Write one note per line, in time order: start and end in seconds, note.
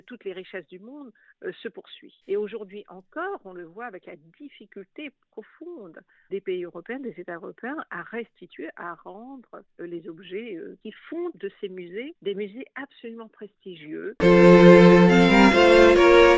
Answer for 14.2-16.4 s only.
14.20 15.28 F3
14.20 15.07 F4
14.20 15.29 A4
14.20 15.08 C5
15.07 15.51 C4
15.07 15.95 F5
15.28 15.50 G3
15.28 15.51 A#4
15.52 15.95 A3
15.52 16.37 F4
15.52 15.96 C5
15.95 16.37 A#3
15.95 16.37 A#4
15.95 16.37 C#5